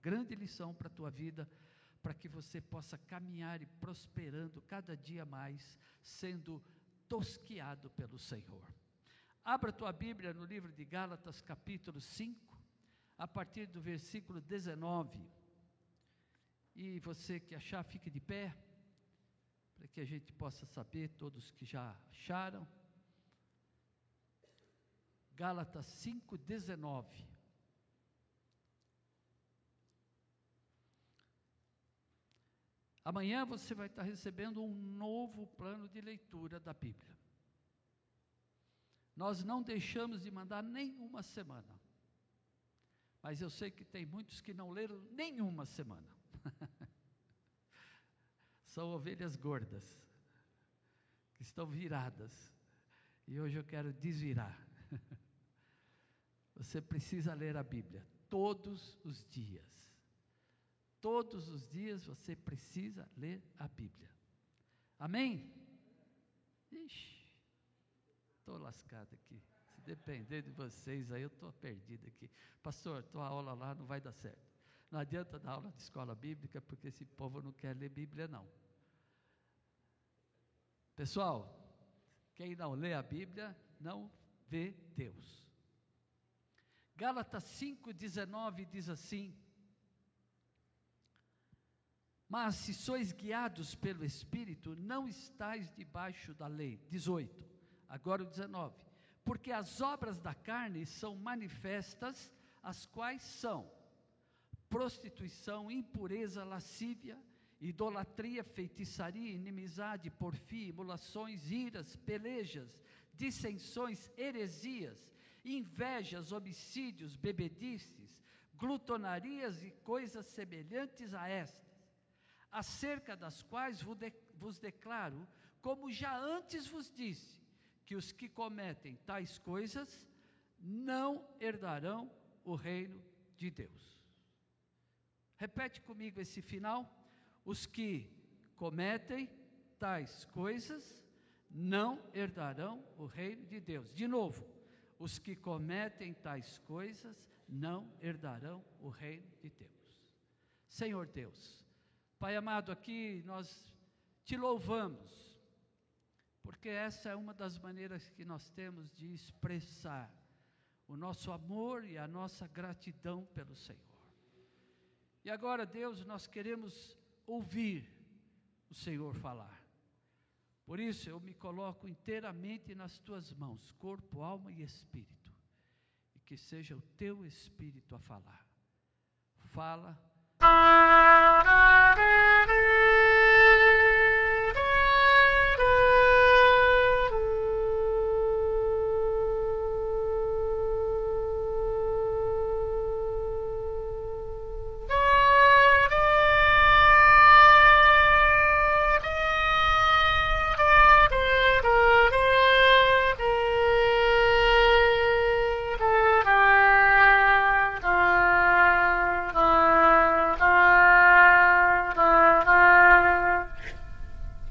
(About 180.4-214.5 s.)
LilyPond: \new Staff \with { instrumentName = "oboe" } { \time 4/4 \tempo 4 = 58 e'4 fis'8 gis'8 a'2 | cis''4 b'4. a'4.~ | a'1~ | a'2 cis''4 d''4~ |
d''2 dis''4. d''8 | c''8 ais'8 c''4 ais'2~ | ais'8 a'8 g'4. f'4. | e'4 f'4. e'8 f'4 | }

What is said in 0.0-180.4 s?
grande lição para a tua vida, para que você possa caminhar e prosperando cada dia mais, sendo tosquiado pelo Senhor. Abra tua Bíblia no livro de Gálatas, capítulo 5, a partir do versículo 19. E você que achar, fique de pé para que a gente possa saber, todos que já acharam. Gálatas 5,19. Amanhã você vai estar recebendo um novo plano de leitura da Bíblia. Nós não deixamos de mandar nenhuma semana. Mas eu sei que tem muitos que não leram nenhuma semana. são ovelhas gordas, que estão viradas. E hoje eu quero desvirar. Você precisa ler a Bíblia todos os dias. Todos os dias você precisa ler a Bíblia. Amém? Ixi, estou lascado aqui. Se depender de vocês, aí eu estou perdido aqui. Pastor, tua aula lá não vai dar certo. Não adianta dar aula de escola bíblica, porque esse povo não quer ler Bíblia, não. Pessoal, quem não lê a Bíblia não vê Deus. Gálatas 5,19 diz assim: Mas se sois guiados pelo Espírito, não estáis debaixo da lei. 18. Agora o 19. Porque as obras da carne são manifestas, as quais são prostituição, impureza, lascívia, idolatria, feitiçaria, inimizade, porfia, emulações, iras, pelejas, dissensões, heresias, invejas, homicídios, bebedices, glutonarias e coisas semelhantes a estas, acerca das quais vos declaro, como já antes vos disse, que os que cometem tais coisas não herdarão o reino de Deus. Repete comigo esse final. Os que cometem tais coisas não herdarão o reino de Deus. De novo, os que cometem tais coisas não herdarão o reino de Deus. Senhor Deus, Pai amado, aqui nós te louvamos, porque essa é uma das maneiras que nós temos de expressar o nosso amor e a nossa gratidão pelo Senhor. E agora, Deus, nós queremos ouvir o Senhor falar. Por isso eu me coloco inteiramente nas tuas mãos, corpo, alma e espírito, e que seja o teu espírito a falar. Fala